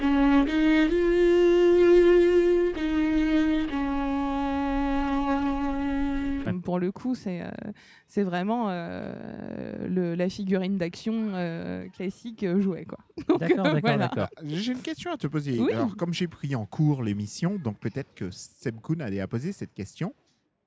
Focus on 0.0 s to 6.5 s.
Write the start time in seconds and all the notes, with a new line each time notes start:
0.00 C#4
0.47 D#4
0.89 F4
2.76 D#4
3.69 C#4